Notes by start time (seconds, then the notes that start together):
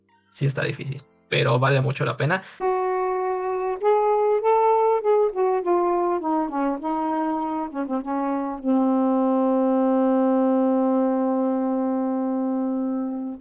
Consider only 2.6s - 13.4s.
2.60 F#4
3.80 G#4
4.41 A4
5.00 G#4
5.32 F#4
5.62 F4
6.20 D#4
6.48 C#4
6.79 D#4
7.70 C#4
7.86 C4
8.01 C#4
8.58 C4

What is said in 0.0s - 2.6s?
Sí está difícil, pero vale mucho la pena.